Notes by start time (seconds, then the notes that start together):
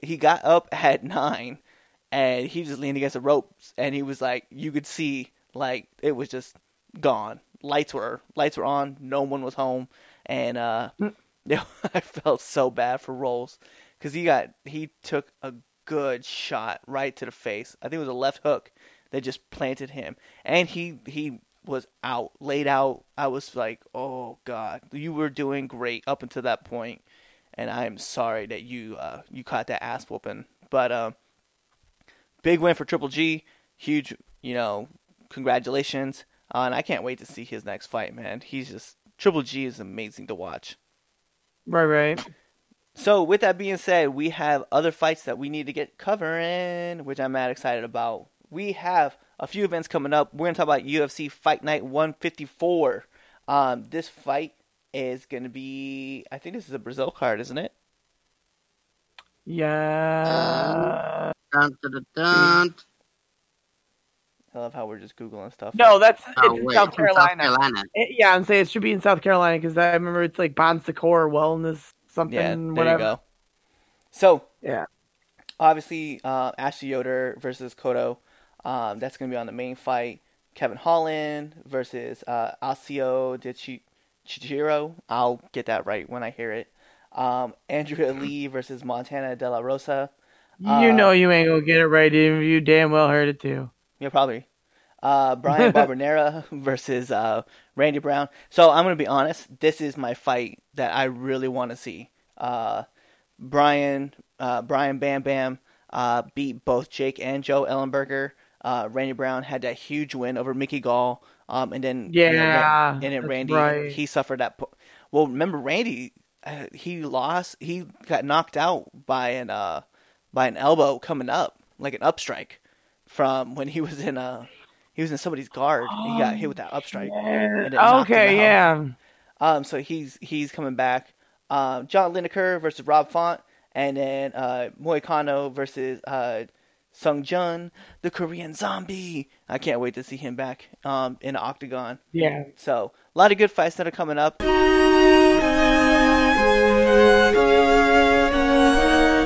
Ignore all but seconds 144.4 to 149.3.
144.40 D#4 F#4 D#5
144.46 A#5
145.38 C4 D#4 G#5
146.36 G#3 G#4 C5
146.86 F#5
147.34 C#4 C#5 F5
148.31 A#3 C#4 F#5
148.77 D#4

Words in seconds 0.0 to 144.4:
He got up at nine, and he just leaned against the ropes, and he was like, you could see like it was just gone. Lights were lights were on. No one was home, and uh, Mm. yeah, I felt so bad for Rolls because he got he took a good shot right to the face. I think it was a left hook that just planted him, and he he was out, laid out. I was like, oh god, you were doing great up until that point, and I am sorry that you uh, you caught that ass whooping. But um, big win for Triple G, huge, you know, congratulations, uh, and I can't wait to see his next fight, man. He's just Triple G is amazing to watch. Right, right. So, with that being said, we have other fights that we need to get covering, which I'm mad excited about. We have a few events coming up. We're going to talk about UFC Fight Night 154. Um, this fight is going to be, I think this is a Brazil card, isn't it? Yeah. Dun, dun, dun, dun. I love how we're just Googling stuff. no, that's Oh, it's in wait, South from Carolina. Carolina. It- yeah, I'm saying it should be in South Carolina because I remember it's like Bon Secours Wellness something. yeah, there whatever. you go. So, Yeah. obviously, uh, Ashley Yoder versus Kondo. Um, that's going to be on the main fight. Kevin Holland versus uh, Alcio de Chi- Chijiro. I'll get that right when I hear it. Um, Andrea Lee versus Montana De La Rosa. You Uh, know you ain't gonna get it right, even if you damn well heard it too. Yeah, probably. Uh, Brian Barberena versus uh, Randy Brown. So I'm going to be honest. This is my fight that I really want to see. Uh, Brian, uh, Brian Bam Bam uh, beat both Jake and Joe Ellenberger. Uh, Randy Brown had that huge win over Mickey Gall. Um, and then Yeah, and then Randy right. he suffered that. Po- well, remember Randy? Uh, he lost. He got knocked out by an uh, by an elbow coming up, like an upstrike, from when he was in a he was in somebody's guard. and he got hit with that upstrike. knocked him Okay, yeah. Um, so he's he's coming back. Um, John Lineker versus Rob Font, and then uh, Moicano versus uh, Sung Jun, the Korean Zombie. I can't wait to see him back um, in the octagon. Yeah. So a lot of good fights that are coming up.